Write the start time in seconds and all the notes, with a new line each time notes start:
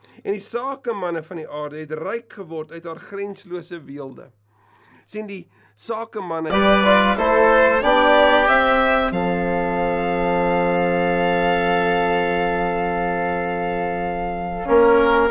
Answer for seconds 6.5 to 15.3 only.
6.50 G3 G4 B4 D5
6.85 F4
7.17 A3 E4 A4 C5
7.81 B3 D4 G4 D5
8.46 C4 E5
9.10 F3 A4 F5
14.65 A#3 C#4 A#4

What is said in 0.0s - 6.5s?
En die sakemanne van die aarde het ryk geword uit haar grenslose weelde. sien die sakemanne